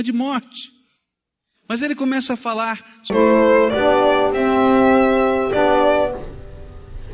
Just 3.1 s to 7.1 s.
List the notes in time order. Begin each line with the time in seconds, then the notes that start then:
3.10 A3 E4 A4 C5
3.70 B3 D4 G4 D5
4.31 C4 E5
5.51 B3 D4 D5